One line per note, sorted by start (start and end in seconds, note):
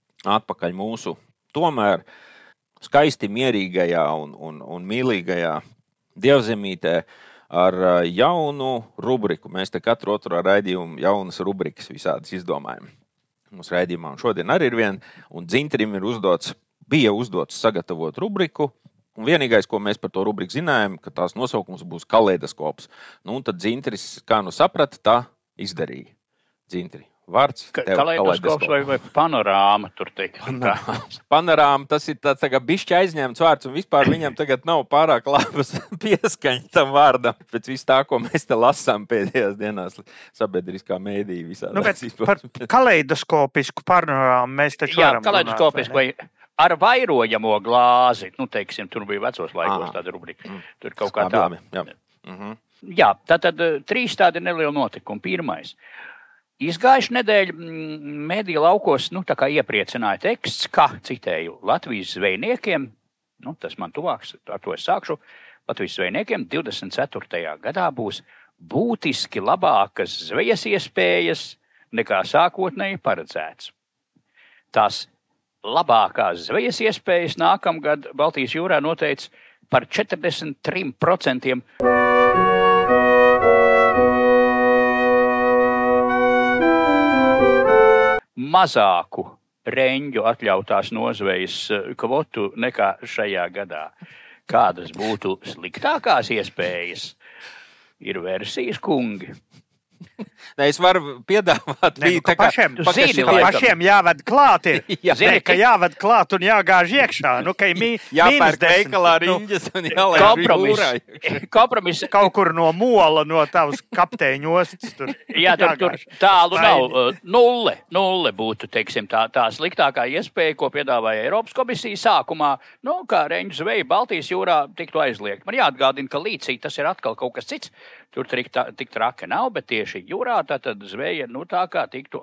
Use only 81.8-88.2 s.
81.80 82.33 B3
81.80 86.60 F#4
81.80 82.35 B4
81.80 82.33 D5
82.33 82.87 F#3
82.33 82.87 A#4
82.33 82.86 C#5
82.87 83.40 B3
82.87 83.39 B4
82.87 83.40 D#5
83.39 83.94 A#3
83.39 83.92 C#5
83.39 83.93 E5
83.93 86.59 B3
83.93 87.11 B4
83.93 86.06 D#5
86.08 86.60 F#5
86.59 86.85 E4
86.59 87.39 E4
86.59 87.66 G5
86.85 87.10 D4
87.10 87.37 C4
87.10 88.17 C5
87.39 87.65 B3
87.39 87.64 G4
87.64 88.19 A3
87.64 88.17 A4
87.64 88.19 F#5